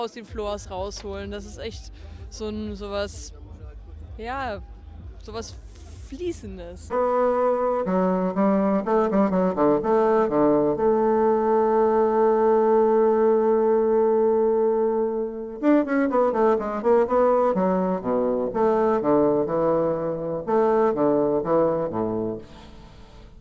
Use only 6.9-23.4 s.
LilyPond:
\new Staff \with { instrumentName = "bassoon" } { \time 4/4 \tempo 4 = 124 b2 fis4 g4 | a8 g8 fis8 d8 a4 d4 | a1~ | a1~ |
a2 d'8 cis'8 b8 a8 | gis8 ais8 b4 fis4 b,4 | a4 d4 e2 | a4 d4 e4 a,4 | }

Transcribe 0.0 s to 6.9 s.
aus den Floors rausholen. Das ist echt so ein sowas, ja, sowas Fließendes.